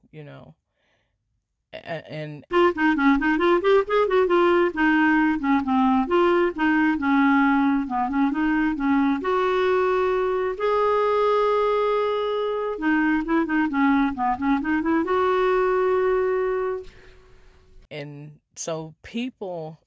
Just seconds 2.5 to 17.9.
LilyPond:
\new Staff \with { instrumentName = "clarinet" } { \time 4/4 \tempo 4 = 134 f'8 dis'8 cis'8 dis'8 f'8 g'8 gis'8 fis'8 | f'4 dis'4. cis'8 c'4 | f'4 dis'4 cis'2 | b8 cis'8 dis'4 cis'4 fis'4~ |
fis'2 gis'2~ | gis'2. dis'4 | e'8 dis'8 cis'4 b8 cis'8 dis'8 e'8 | fis'1 | }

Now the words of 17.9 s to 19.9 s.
and so people